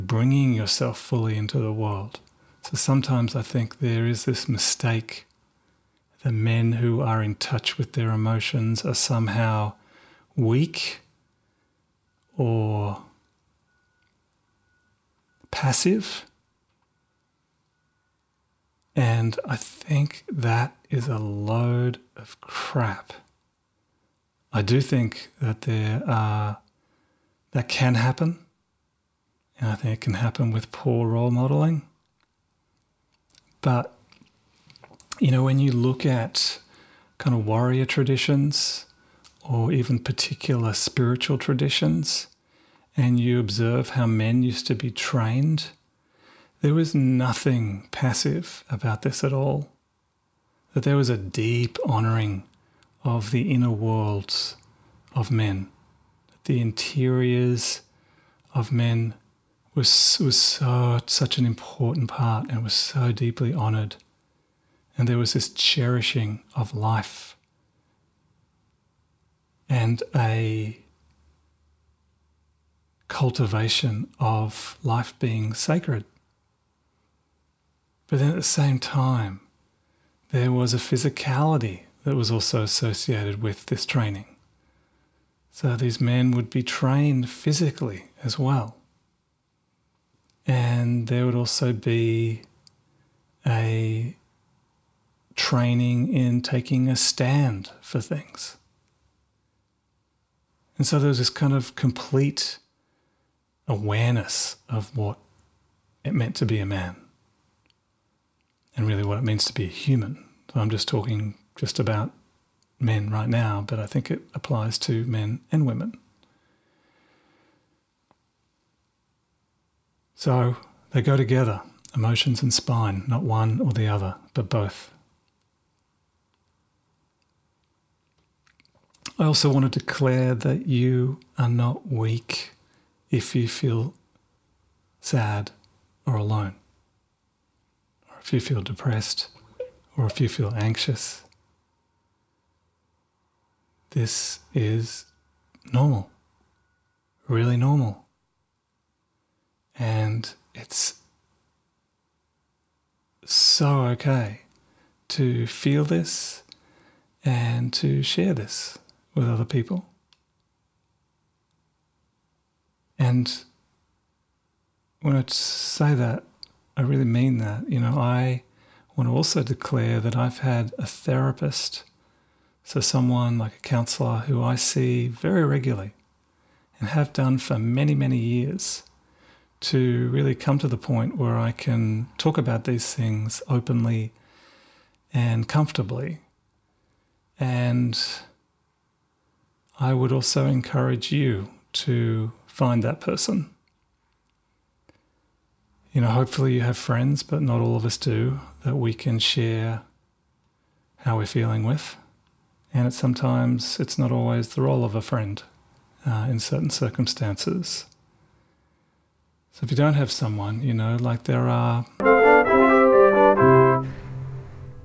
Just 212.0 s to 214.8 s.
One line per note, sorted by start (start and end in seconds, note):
212.00 212.24 A3
212.00 212.22 C4
212.00 212.46 A4
212.00 212.44 F5
212.23 212.46 B3
212.23 212.45 D4
212.44 212.59 E4
212.44 212.68 G4
212.44 212.89 E5
212.51 212.93 C4
212.59 212.69 F4
212.69 213.13 G4
212.69 213.14 C5
212.92 213.38 G3
212.92 213.36 D5
213.14 213.36 D4
213.14 213.34 B4
213.34 213.85 C3
213.34 213.82 E4
213.34 213.79 G4
213.34 213.80 C5